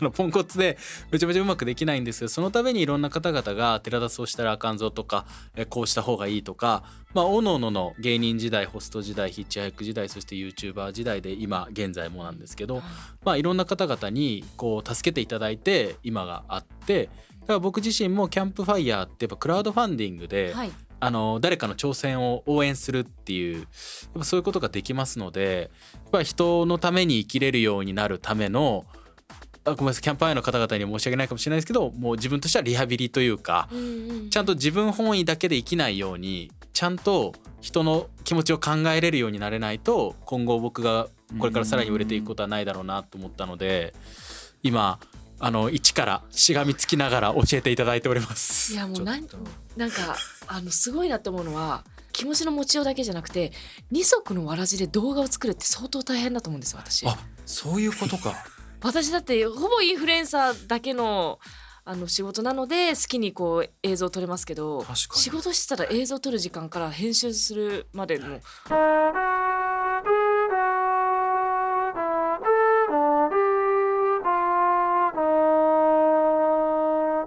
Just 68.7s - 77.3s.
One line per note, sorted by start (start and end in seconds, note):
68.70 69.13 D#4
69.13 70.04 F#4
70.05 70.50 G#4
70.50 71.95 F#4
71.95 72.40 E4
72.44 72.89 A4
72.89 73.30 D4
73.30 74.21 G4
74.24 75.13 F4
75.13 77.27 D#4